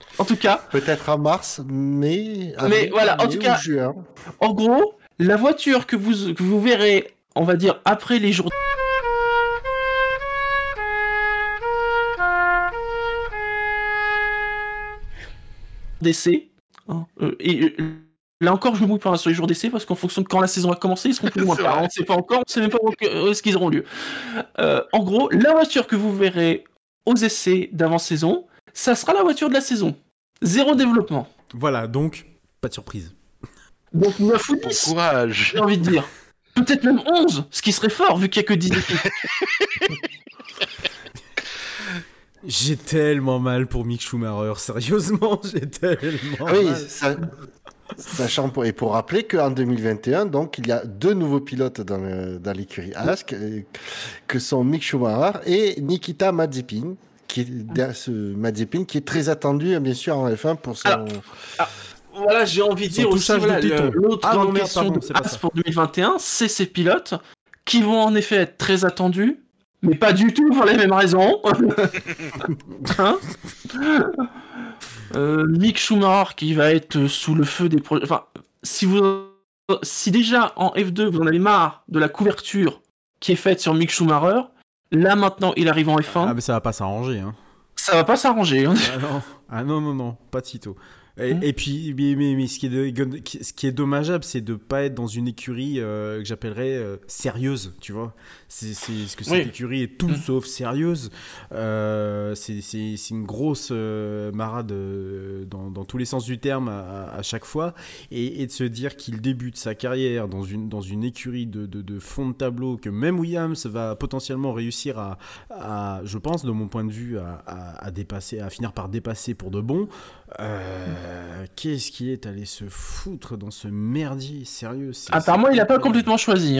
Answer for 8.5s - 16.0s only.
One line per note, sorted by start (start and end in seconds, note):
8.50 8.77 C#5
8.77 9.02 C5
9.02 9.59 A#4
9.64 10.19 C5
10.19 10.75 C#5
10.76 11.61 G#4
11.61 12.17 A#4
12.17 12.71 F4
12.71 13.28 A#4
13.31 15.01 G#4